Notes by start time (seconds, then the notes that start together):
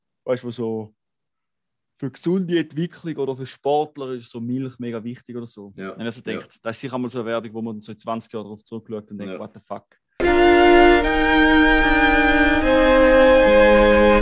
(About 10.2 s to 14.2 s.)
10.20 D4 F4 A#4 F5
11.02 D#4 G5
11.83 D4
12.61 C4 C5 G#5
13.45 G#3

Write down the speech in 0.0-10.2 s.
Weißt du, wo so für gesunde Entwicklung oder für Sportler ist so Milch mega wichtig oder so. Ja, Und also denkt, das ist sicher einmal so eine Werbung, wo man so in 20 Jahren darauf zurückschaut und denkt, Ja. what the fuck.